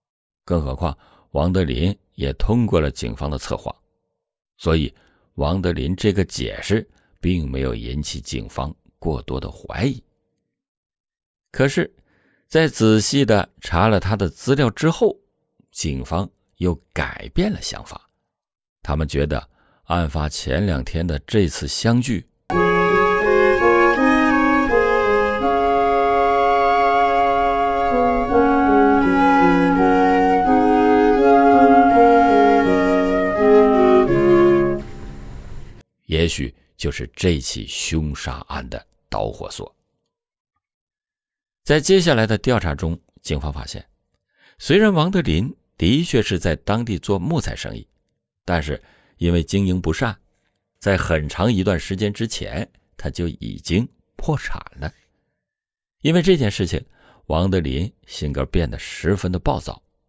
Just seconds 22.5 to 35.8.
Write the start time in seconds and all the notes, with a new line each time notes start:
22.50 F3 G#4 C#5 G#5
22.88 F#3
23.19 G#3 F#4 C5
23.57 A#3 F4 C#5
23.94 C4 D#4 D#5
24.31 C#5
24.68 A#3 G#4 C5
25.04 G#3
25.40 C#4 C#5 F5
27.91 B3
28.27 A#3 C#4 F#5
28.65 G#3
29.01 F#3 B4 G#5
29.39 F3
29.75 F#3 A#4 F#5
30.44 C4 D#4 G#4
31.16 C#4 F5
31.52 C4
31.89 A#3 A#4
32.27 G#3
32.64 F#3 D#5
33.34 G#3 C4 G#4
33.73 F#4
34.05 C#3 G#3 F4 C#5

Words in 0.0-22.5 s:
更何况王德林也通过了警方的测谎，所以王德林这个解释并没有引起警方过多的怀疑。可是，在仔细的查了他的资料之后，警方又改变了想法，他们觉得。案发前两天的这次相聚，